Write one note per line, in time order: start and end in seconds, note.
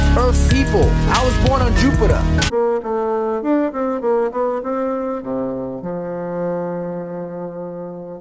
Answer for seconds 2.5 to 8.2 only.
2.50 2.80 A#3
2.82 3.42 A3
3.42 3.72 D4
3.72 4.01 C4
4.01 4.31 A#3
4.31 4.61 B3
4.63 5.22 C4
5.22 5.82 C3
5.82 8.21 F3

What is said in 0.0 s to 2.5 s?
Earth people, I was born on Jupiter.